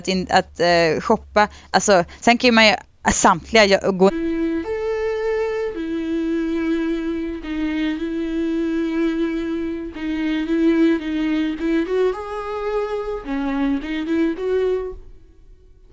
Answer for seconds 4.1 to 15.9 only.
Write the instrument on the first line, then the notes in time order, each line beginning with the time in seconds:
viola
4.10 E4
4.64 A4
5.75 E4
7.43 D#4
7.98 E4
9.95 D#4
10.46 E4
10.99 D#4
11.59 E4
11.86 F#4
12.13 G#4
13.24 C#4
13.82 D#4
14.06 E4
14.37 F#4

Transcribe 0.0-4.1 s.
att, in, att eh, shoppa? Alltså, sen kan man ju samtliga gå